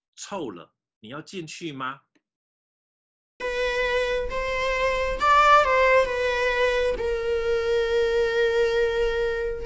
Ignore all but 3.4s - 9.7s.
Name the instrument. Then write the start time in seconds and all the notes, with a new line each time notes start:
viola
3.40 B4
4.30 C5
5.20 D5
5.64 C5
6.05 B4
6.98 A#4